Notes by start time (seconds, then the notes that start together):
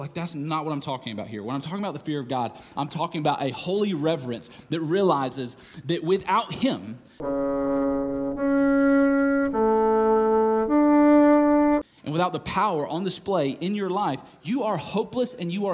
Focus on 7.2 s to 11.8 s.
7.20 C#3
8.35 C#4
9.52 A3
10.67 D4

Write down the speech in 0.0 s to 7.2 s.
Like that's not what I'm talking about here. When I'm talking about the fear of God, I'm talking about a holy reverence that realizes that without Him